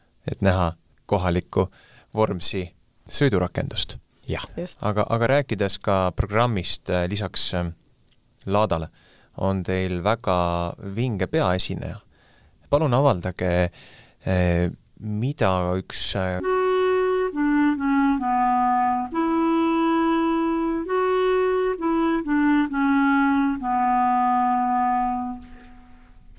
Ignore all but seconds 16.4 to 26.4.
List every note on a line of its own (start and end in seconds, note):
16.40 17.30 F#4
17.32 17.76 D4
17.76 18.18 C#4
18.18 19.07 B3
19.12 20.85 E4
20.85 21.75 F#4
21.78 22.22 E4
22.23 22.68 D4
22.68 23.58 C#4
23.59 25.38 B3